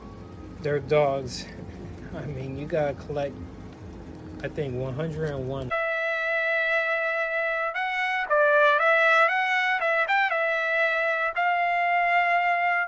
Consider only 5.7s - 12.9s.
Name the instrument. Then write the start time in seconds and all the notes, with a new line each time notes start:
trumpet
5.70 E5
7.74 F#5
8.29 D5
8.79 E5
9.28 F#5
9.80 E5
10.08 G5
10.30 E5
11.35 F5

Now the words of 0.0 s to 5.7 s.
their dogs I mean, you gotta collect, I think, 101